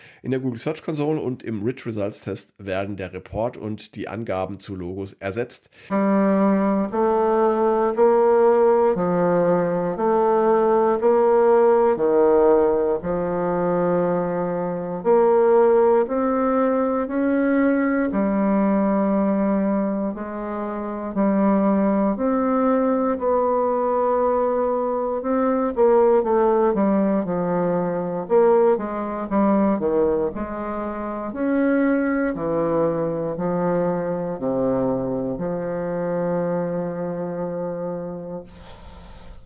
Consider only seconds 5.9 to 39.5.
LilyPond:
\new Staff \with { instrumentName = "bassoon" } { \time 4/4 \tempo 4 = 59 g4 a4 ais4 f4 | a4 ais4 dis4 f4~ | f4 ais4 c'4 cis'4 | g2 gis4 g4 |
c'4 b2 c'8 ais8 | a8 g8 f4 ais8 gis8 g8 dis8 | gis4 cis'4 e4 f4 | c4 f2. | }